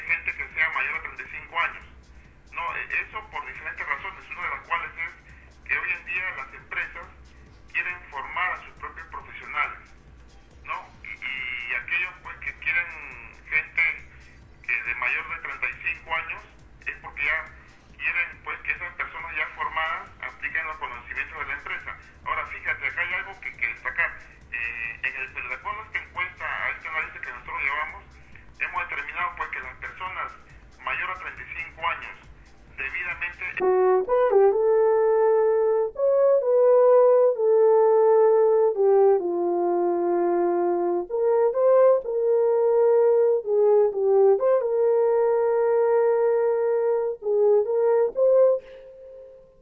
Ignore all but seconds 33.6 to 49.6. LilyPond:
\new Staff \with { instrumentName = "horn" } { \time 4/4 \tempo 4 = 128 fis'4 b'8 g'8 a'2~ | a'4 cis''4 b'2 | a'2. g'4 | f'1 |
ais'4 c''4 ais'2~ | ais'4 gis'4 g'4 c''8 ais'8~ | ais'1~ | ais'4 gis'4 ais'4 c''4 | }